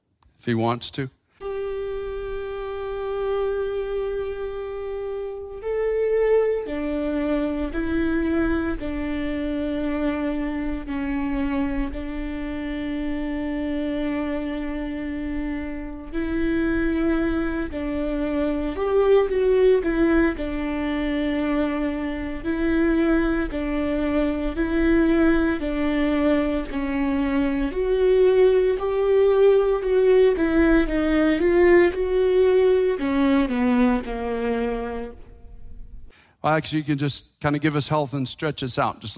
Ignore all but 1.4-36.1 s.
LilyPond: \new Staff \with { instrumentName = "viola" } { \time 4/4 \tempo 4 = 57 g'1 | a'4 d'4 e'4 d'4~ | d'4 cis'4 d'2~ | d'2 e'4. d'8~ |
d'8 g'8 fis'8 e'8 d'2 | e'4 d'4 e'4 d'4 | cis'4 fis'4 g'4 fis'8 e'8 | dis'8 f'8 fis'4 cis'8 b8 ais4 | }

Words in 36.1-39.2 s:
Well, actually, you can just kind of give us health and stretch us out just